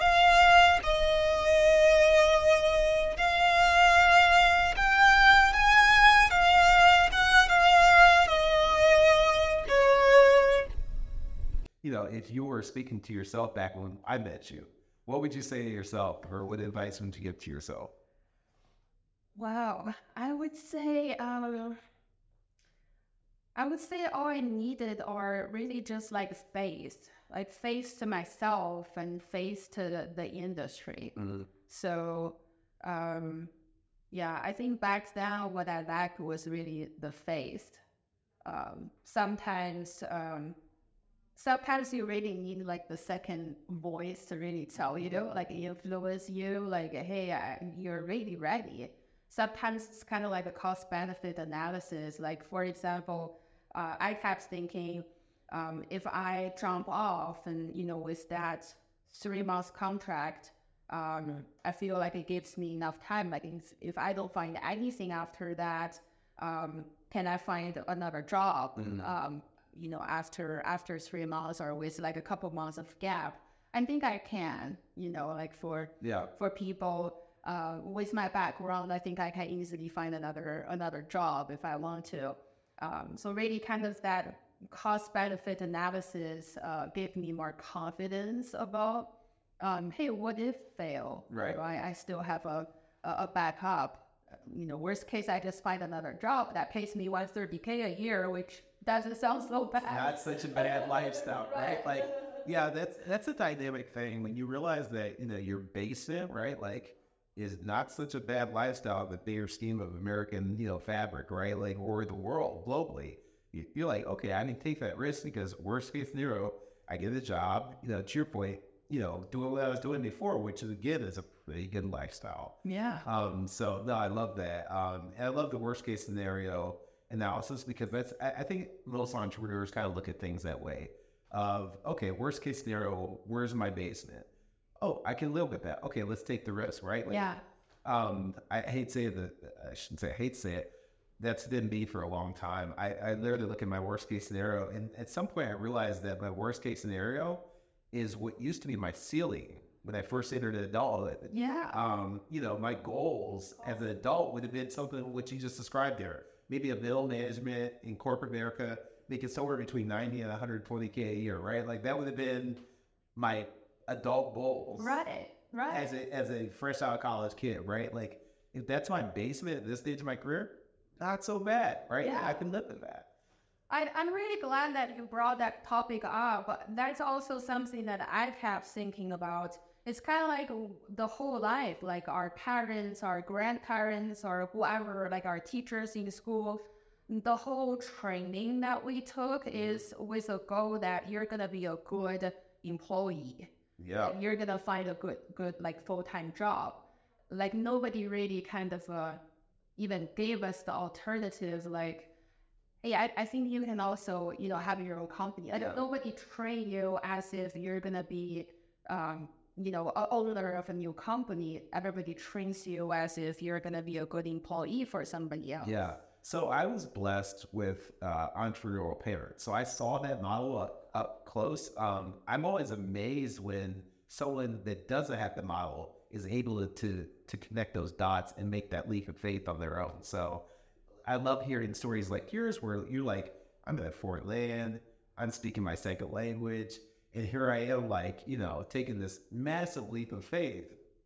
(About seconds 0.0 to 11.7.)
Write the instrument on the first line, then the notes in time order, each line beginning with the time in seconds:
violin
0.00 F5
0.83 D#5
3.16 F5
4.76 G5
5.53 G#5
6.30 F5
7.12 F#5
7.48 F5
8.27 D#5
9.68 C#5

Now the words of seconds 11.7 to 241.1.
You know, if you were speaking to yourself back when I met you, what would you say to yourself, or what advice would you give to yourself? Wow, I would say, um, I would say all I needed are really just like faith, like faith to myself and faith to the, the industry. So, um, yeah, I think back then what I lacked was really the faith. Um, sometimes, um, sometimes you really need like the second voice to really tell you, like influence you, like, hey, I, you're really ready. Sometimes it's kind of like a cost benefit analysis. Like, for example, uh, I kept thinking, um, if I jump off and, you know, with that three months contract, um, I feel like it gives me enough time. Like, if, if I don't find anything after that, um, can I find another job? Um, you know, after after three months or with like a couple months of gap, I think I can. You know, like for Yeah. for people uh, with my background, I think I can easily find another another job if I want to. Um, so really, kind of that cost benefit analysis uh, gave me more confidence about, um, hey, what if fail? Right. I still have a a, backup. You know, worst case, I just find another job that pays me one thirty k a year, which doesn't sound so bad. Not such a bad lifestyle, right? Like, yeah, that's that's a dynamic thing when you realize that you know your basement, right? Like, is not such a bad lifestyle in the bigger scheme of American, you know, fabric, right? Like, or the world globally. You- You're like, okay, I need to take that risk because worst case scenario, I get a job. You know, to your point, you know, doing what I was doing before, which is again is a pretty good lifestyle. yeah. Um, so no, I love that. Um, and I love the worst case scenario analysis because that's I, I think most entrepreneurs kind of look at things that way. Of okay, worst case scenario, where's my basement? Oh, I can live with that. Okay, let's take the risk, right? Like, Yeah. Um, I hate to say that. I shouldn't say I hate to say it. That's been me for a long time. I, I literally look at my worst case scenario, and at some point, I realized that my worst case scenario is what used to be my ceiling when I first entered adulthood. Yeah. Um, you know, my goals as an adult would have been something which you just described there. Maybe a middle management in corporate America, making somewhere between 90 and 120K a year, right? Like that would have been my adult goals Right. Right. as a, as a fresh out of college kid, right? Like if that's my basement at this stage of my career, not so bad, right? Yeah. I can live with that. I, I'm really glad that you brought that topic up. But that's also something that I kept thinking about. It's kind of like the whole life, like our parents, our grandparents, or whoever, like our teachers in school. The whole training that we took mm-hmm. is with a goal that you're gonna be a good employee. Yeah. You're gonna find a good, good like full time job. Like nobody really kind of uh, even gave us the alternative. Like, hey, I, I think you can also, you know, have your own company. Like, Yeah. Nobody train you as if you're gonna be, um, you know, a owner of a new company. Everybody trains you as if you're gonna be a good employee for somebody else. Yeah. So I was blessed with uh, entrepreneurial parents. So I saw that model up, up close. Um, I'm always amazed when someone that doesn't have the model is able to, to connect those dots and make that leap of faith on their own. So I love hearing stories like yours where you're like, I'm in a foreign land, I'm speaking my second language, and here I am, like, you know, taking this massive leap of faith